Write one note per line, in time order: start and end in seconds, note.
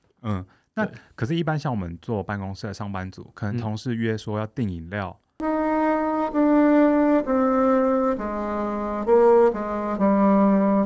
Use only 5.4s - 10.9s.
5.40 6.31 D#4
6.32 7.23 D4
7.25 8.16 C4
8.17 9.05 G#3
9.05 9.51 A#3
9.52 9.98 G#3
9.98 10.86 G3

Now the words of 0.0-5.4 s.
嗯，那可是，一般像我们坐办公室的上班族，可能同事约说要订饮料，